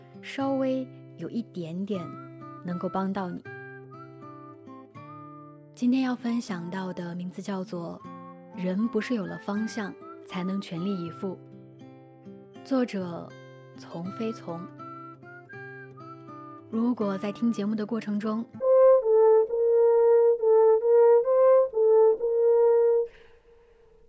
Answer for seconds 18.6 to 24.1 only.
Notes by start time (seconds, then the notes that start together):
18.60 C5
19.02 A4
19.49 A#4
20.39 A4
20.80 A#4
21.23 C5
21.73 A4
22.19 A#4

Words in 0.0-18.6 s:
稍微有一点点能够帮到你。今天要分享到的名字叫做《人不是有了方向才能全力以赴》。作者：从非从。如果在听节目的过程中，